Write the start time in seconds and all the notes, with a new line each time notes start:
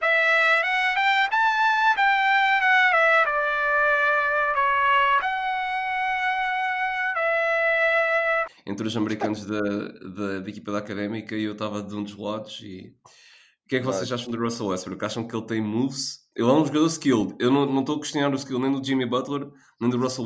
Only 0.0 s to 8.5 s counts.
0.01 E5
0.63 F#5
0.95 G5
1.31 A5
1.97 G5
2.61 F#5
2.92 E5
3.25 D5
4.54 C#5
5.21 F#5
7.15 E5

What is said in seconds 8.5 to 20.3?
entre os americanos da, da, da equipa da académica e eu estava de um dos lados. E o que é que vocês acham do Russell Westbrook? Acham que ele tem moves? Ele é um jogador skilled. Eu não não estou a questionar o skill nem do Jimmy Butler nem do Russell